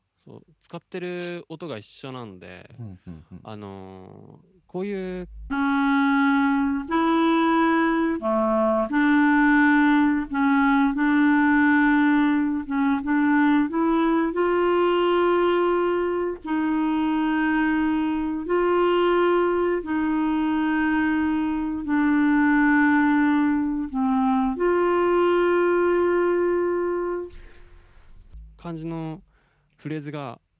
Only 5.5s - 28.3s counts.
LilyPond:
\new Staff \with { instrumentName = "clarinet" } { \time 4/4 \tempo 4 = 88 cis'2 e'2 | a4 d'2 cis'4 | d'2~ d'8 cis'8 d'4 | e'4 f'2. |
dis'2. f'4~ | f'4 dis'2. | d'2. c'4 | f'1 | }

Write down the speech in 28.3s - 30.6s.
感じのフレーズが